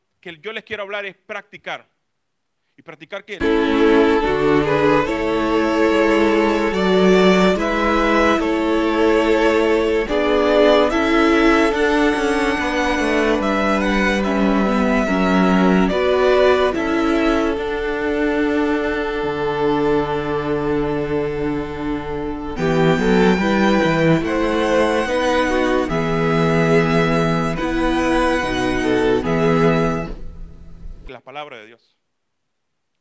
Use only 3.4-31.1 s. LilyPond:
<<
  \new Staff \with { instrumentName = "violin" } { \time 4/4 \tempo 4 = 72 a'4. b'8 cis''2 | d''4 e''4 cis''2 | d''4 e''4 fis''2 | e''8 fis''8 e''2 d''4 |
e''4 fis''2.~ | fis''2. g''4~ | g''4 fis''2 e''4~ | e''4 fis''2 e''4 | }
  \new Staff \with { instrumentName = "violin" } { \time 4/4 e'4 fis'8 gis'8 a'2~ | a'4 b'4 a'2 | gis'4 a'2 b'4~ | b'2 ais'4 b'4 |
a'1~ | a'2. g'8 a'8 | b'4 c''4 b'8 fis'8 gis'4~ | gis'4 b'4. a'8 gis'4 | }
  \new Staff \with { instrumentName = "viola" } { \time 4/4 cis'4 d'4 e'2 | fis'4 e'2. | d'4 e'4 d'2~ | d'4 cis'8 b8 cis'4 fis'4 |
e'4 d'2.~ | d'2. b4 | e'2 dis'4 b4~ | b4 e'4 dis'4 b4 | }
  \new Staff \with { instrumentName = "cello" } { \time 4/4 a4 d4 a4 gis4 | fis4 gis4 a2 | b4 cis'4 d'8 cis'8 b8 a8 | g2 fis4 b4 |
cis'4 d'2 d4~ | d2. e8 fis8 | g8 e8 a4 b4 e4~ | e4 b4 b,4 e4 | }
>>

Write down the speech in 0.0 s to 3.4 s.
que yo les quiero hablar es practicar. ¿Y practicar qué?